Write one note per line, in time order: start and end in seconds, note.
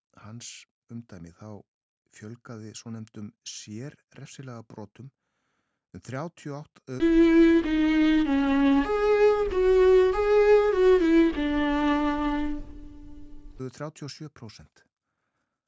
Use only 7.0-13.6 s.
7.00 7.62 E4
7.64 8.25 D#4
8.25 8.85 C#4
8.85 9.47 G#4
9.51 10.13 F#4
10.13 10.72 G#4
10.72 11.00 F#4
11.00 11.31 E4
11.36 12.59 D4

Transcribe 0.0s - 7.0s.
hans umdæmi þá fjölgaði svo nefndum sér refsilega brotum um 38,